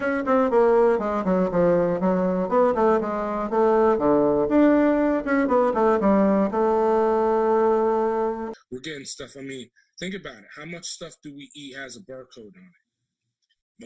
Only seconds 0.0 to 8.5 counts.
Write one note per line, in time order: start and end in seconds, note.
0.00 0.23 C#4
0.25 0.50 C4
0.50 0.98 A#3
0.98 1.23 G#3
1.25 1.50 F#3
1.51 2.00 F3
2.00 2.49 F#3
2.49 2.74 B3
2.75 3.00 A3
3.00 3.50 G#3
3.50 3.97 A3
3.97 4.47 D3
4.49 5.24 D4
5.25 5.47 C#4
5.47 5.72 B3
5.74 5.99 A3
6.00 6.50 G3
6.51 8.51 A3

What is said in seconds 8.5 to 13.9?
we're getting stuff. I mean think about it. How much stuff do we eat has a barcode on it?